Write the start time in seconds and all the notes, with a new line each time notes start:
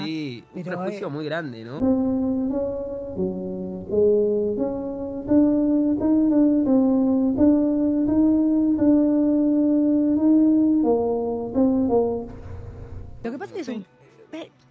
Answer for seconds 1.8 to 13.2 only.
1.80 C4
2.49 C#4
3.16 F#3
3.90 G#3
4.57 C#4
5.27 D4
6.00 D#4
6.30 D4
6.65 C4
7.37 D4
8.07 D#4
8.78 D4
10.16 D#4
10.83 A#3
11.54 C4
11.88 A#3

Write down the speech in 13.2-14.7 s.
Lo que pasa es que es, un- eh,